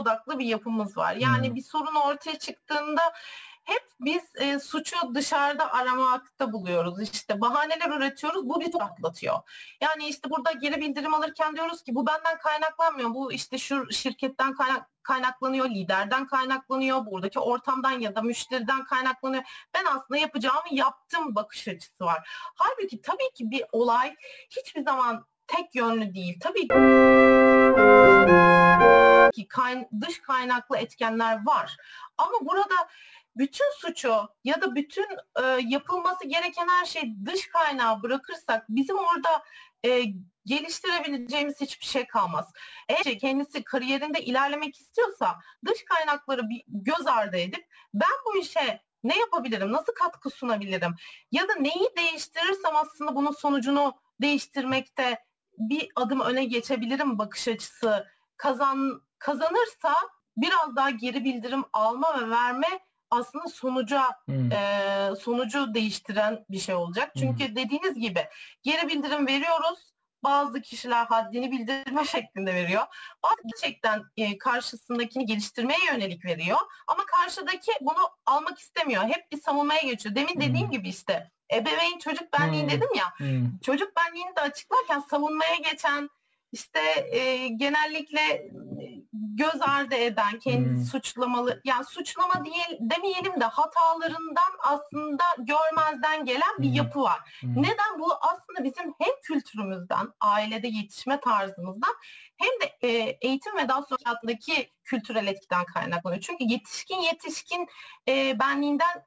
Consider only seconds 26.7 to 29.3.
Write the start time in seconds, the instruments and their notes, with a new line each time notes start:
26.70 tuba C4, trombone G4, horn C5, trumpet E5
27.74 tuba G#3, trombone C4, trumpet F5
28.03 tuba G3
28.26 tuba F3, trombone F4, trumpet G#5
28.79 tuba A#3, horn C#5, trumpet G5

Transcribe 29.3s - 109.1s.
ki kayn dış kaynaklı etkenler var. Ama burada bütün suçu ya da bütün e, yapılması gereken her şey dış kaynağı bırakırsak bizim orada e, geliştirebileceğimiz hiçbir şey kalmaz. Eğer kendisi kariyerinde ilerlemek istiyorsa dış kaynakları bir göz ardı edip ben bu işe ne yapabilirim, nasıl katkı sunabilirim ya da neyi değiştirirsem aslında bunun sonucunu değiştirmekte bir adım öne geçebilirim bakış açısı kazan kazanırsa biraz daha geri bildirim alma ve verme aslında sonuca hmm. e, sonucu değiştiren bir şey olacak. Çünkü hmm. dediğiniz gibi geri bildirim veriyoruz. Bazı kişiler haddini bildirme şeklinde veriyor. Bazı gerçekten e, karşısındakini geliştirmeye yönelik veriyor. Ama karşıdaki bunu almak istemiyor. Hep bir savunmaya geçiyor. Demin hmm. dediğim gibi işte ebeveyn çocuk benliği hmm. dedim ya. Hmm. Çocuk benliğini de açıklarken savunmaya geçen işte e, genellikle göz ardı eden, kendi hmm. suçlamalı, yani suçlama değil demeyelim de hatalarından aslında görmezden gelen bir hmm. yapı var. Hmm. Neden? Bu aslında bizim hem kültürümüzden, ailede yetişme tarzımızdan hem de e, eğitim ve daha sonra hayatındaki kültürel etkiden kaynaklanıyor. Çünkü yetişkin yetişkin e, benliğinden